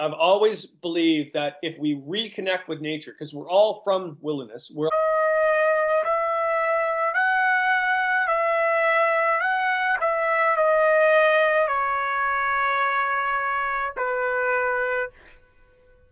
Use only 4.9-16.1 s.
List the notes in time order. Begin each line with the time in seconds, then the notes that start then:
4.90 D#5
6.04 E5
7.14 F#5
8.27 E5
9.40 F#5
10.00 E5
10.56 D#5
11.67 C#5
13.96 B4